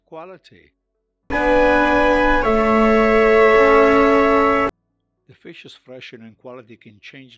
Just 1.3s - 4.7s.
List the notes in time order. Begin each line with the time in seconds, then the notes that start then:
1.30 B3 D4 B4 G#5
2.42 A3 A4 C#5 E5
3.54 C#4